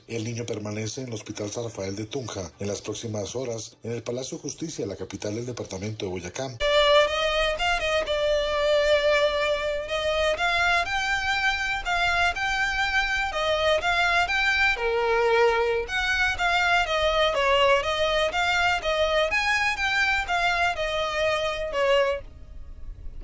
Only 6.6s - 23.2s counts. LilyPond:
\new Staff \with { instrumentName = "violin" } { \time 4/4 \tempo 4 = 123 d''4 dis''4 f''8 dis''8 d''4~ | d''2~ d''8. dis''4 f''16~ | f''8. g''2 f''4 g''16~ | g''4.~ g''16 dis''4 f''4 g''16~ |
g''8. ais'2~ ais'16 fis''4 | f''4 dis''4 cis''4 dis''4 | f''4 dis''4 gis''4 g''4 | f''4 dis''2 cis''4 | }